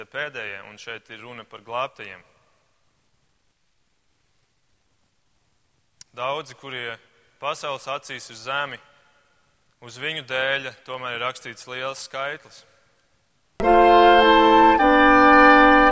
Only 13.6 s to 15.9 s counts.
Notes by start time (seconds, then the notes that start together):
13.60 A3 F4 C5 F5
14.20 E4 A5
14.78 B3 D4 D5 G5